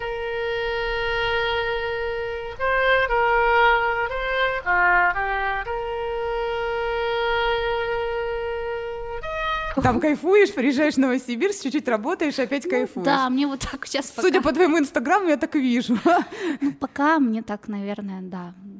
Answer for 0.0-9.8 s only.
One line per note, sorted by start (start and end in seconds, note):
0.00 2.55 A#4
2.59 3.09 C5
3.09 4.09 A#4
4.09 4.60 C5
4.64 5.14 F4
5.14 5.65 G4
5.65 9.21 A#4
9.21 9.73 D#5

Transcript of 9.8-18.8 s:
ты там кайфуешь, приезжаешь в Новосибирск, чуть-чуть работаешь, опять ну, кайфуешь. Да, мне вот так сейчас Судя по твоему инстаграму, я так и вижу. Ну, пока мне так, наверное, да,